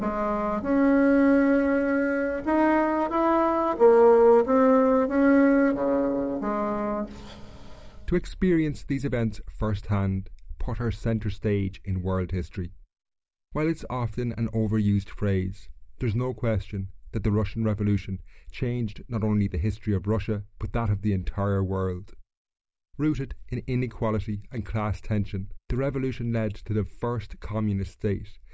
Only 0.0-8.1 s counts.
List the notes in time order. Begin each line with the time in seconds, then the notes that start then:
0.00 G#3
0.61 C#4
2.45 D#4
3.10 E4
3.78 A#3
4.45 C4
5.08 C#4
5.74 C#3
6.40 G#3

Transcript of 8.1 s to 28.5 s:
To experience these events firsthand put her centre stage in world history. While it's often an overused phrase, there's no question that the Russian Revolution changed not only the history of Russia, but that of the entire world. Rooted in inequality and class tension, the revolution led to the first communist state,